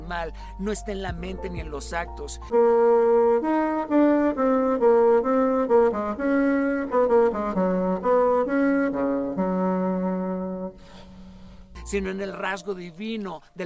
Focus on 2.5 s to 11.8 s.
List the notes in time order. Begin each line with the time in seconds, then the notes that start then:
2.50 A#3
3.41 D#4
3.89 D4
4.35 C4
4.79 A#3
5.22 C4
5.68 A#3
5.92 G#3
6.17 C#4
6.91 B3
7.08 A#3
7.32 G#3
7.54 F#3
8.01 B3
8.45 C#4
8.92 C#3
9.36 F#3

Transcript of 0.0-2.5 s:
mal no está en la mente ni en los actos,